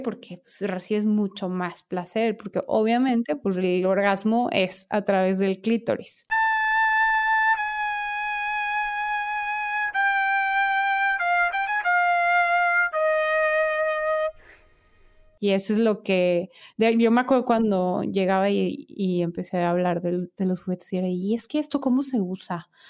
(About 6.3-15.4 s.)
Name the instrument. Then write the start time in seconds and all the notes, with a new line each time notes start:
trumpet
6.30 A5
7.56 G#5
9.93 G5
11.19 F5
11.52 G5
11.67 G#5
11.83 F5
12.92 D#5